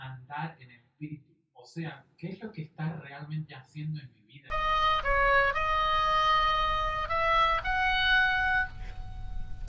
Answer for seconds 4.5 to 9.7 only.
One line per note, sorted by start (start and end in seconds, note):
4.50 5.02 D#5
5.03 5.54 C#5
5.54 7.08 D#5
7.08 7.61 E5
7.64 8.68 F#5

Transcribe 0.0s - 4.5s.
andar en el espíritu? O sea, ¿qué es lo que está realmente haciendo en mi vida